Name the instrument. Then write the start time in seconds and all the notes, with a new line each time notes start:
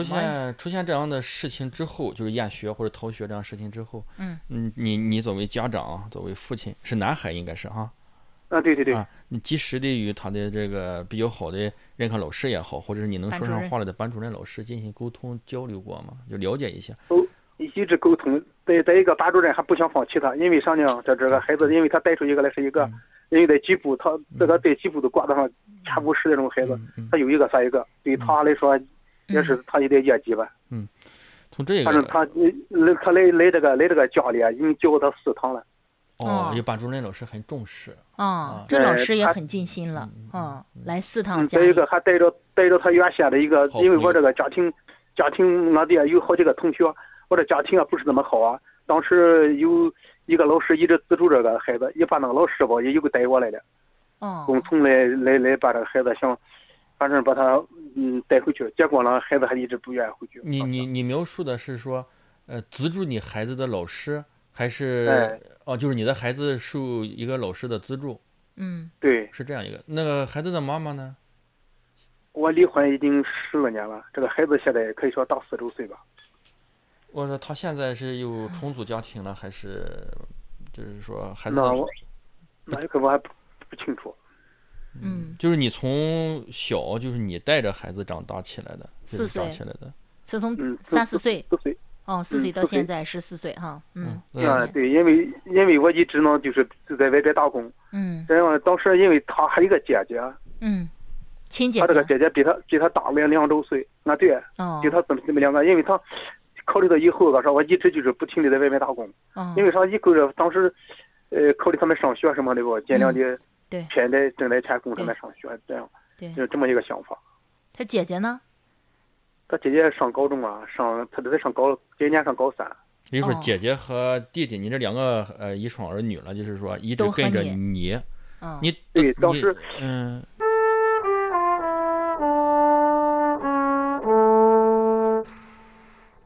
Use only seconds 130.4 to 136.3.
trombone
130.40 A4
131.03 G4
131.31 F4
131.59 E4
132.18 D4
133.41 C#4
134.04 A3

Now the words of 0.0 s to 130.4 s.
现出现这样的事情之后，就是厌学或者逃学这样事情之后，嗯嗯，你你作为家长，作为父亲，是男孩应该是哈啊，对对对，啊，你及时的与他的这个比较好的任课老师也好，或者是你能说上话来的班主任老师进行沟通交流过吗？就了解一下。一直沟通。再再一个，班主任还不想放弃他，因为啥呢？这这个孩子，因为他带出一个来是一个，因为在几部他这个在几部都挂得上前五十那种孩子，他有一个算一个，对他来说也是他一点业绩吧。嗯从这个反正他来他来来这个来这个家里啊，已经教过他四堂了。哦哦，有班主任老师很重视。啊，这老师也很尽心了啊，来四趟嗯，家再一个还带着带着他原先的一个，因为我这个家庭家庭俺爹有好几个同学，我这家庭啊不是那么好啊。当时有一个老师一直资助这个孩子，也把那个老师吧也有个带过来的，哦共同来来来把这个孩子想，反正把他嗯带回去。结果呢，孩子还一直不愿意回去。你你你描述的是说，呃，资助你孩子的老师，还是哎哦，就是你的孩子受一个老师的资助，嗯对是这样一个。那个孩子的妈妈呢？我离婚已经十二年了，这个孩子现在可以说大四周岁吧。我说他现在是有重组家庭了，还是就是说孩子那我那个我还不不清楚。嗯，就是你从小就是你带着孩子长大起来的，四岁是长起来的。是从嗯，三四岁四岁。哦，四岁到现在十四岁哈，嗯啊，对，因为因为我一直呢就是就在外边打工，嗯然后当时因为他还有一个姐姐，嗯，亲姐他这个姐姐姐比他比他大两两周岁，啊对，哦比他这么这么两个，因为他考虑到以后，我说我一直就是不停的在外面打工，哦因为啥以后这当时，呃，考虑他们上学什么的吧，尽量的嗯对偏在挣点钱供他们上学，这样对，就这么一个想法。他姐姐呢？他姐姐上高中啊，上他都在上高，今年上高三。也就是哦说姐姐和弟弟，你这两个呃一双儿女了，就是说一直跟着你你，嗯你对当时嗯，